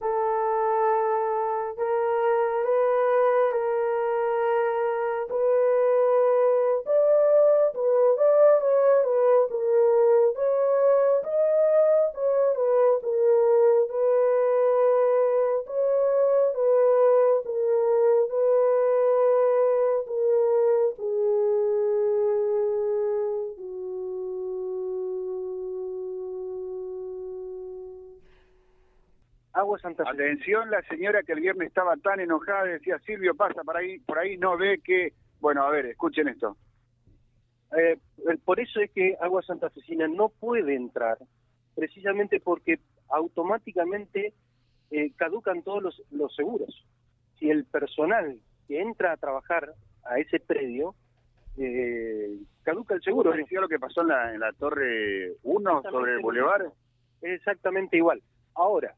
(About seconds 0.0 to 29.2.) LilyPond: \new Staff \with { instrumentName = "horn" } { \time 4/4 \tempo 4 = 68 a'2 ais'4 b'4 | ais'2 b'4.~ b'16 d''16~ | d''8. b'8 d''8 cis''8 b'8 ais'4 cis''16~ | cis''8. dis''4 cis''8 b'8 ais'4 b'16~ |
b'4.~ b'16 cis''4 b'4 ais'16~ | ais'8. b'2 ais'4 gis'16~ | gis'2~ gis'8. fis'4~ fis'16~ | fis'1 | }